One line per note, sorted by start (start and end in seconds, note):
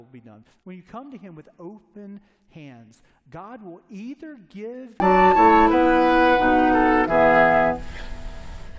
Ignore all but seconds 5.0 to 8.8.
5.00 5.34 F#3
5.00 5.34 F#4
5.00 5.34 D5
5.00 5.69 A5
5.34 5.69 A3
5.34 6.37 E4
5.34 5.69 C#5
5.69 6.38 B3
5.69 6.73 B4
5.69 7.05 F#5
6.37 7.07 B2
6.37 7.06 D#4
6.73 7.07 A4
7.05 7.76 E3
7.05 7.79 B3
7.05 7.77 G#4
7.05 7.74 E5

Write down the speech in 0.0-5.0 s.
be done, when you come to Him with open hands, God will either give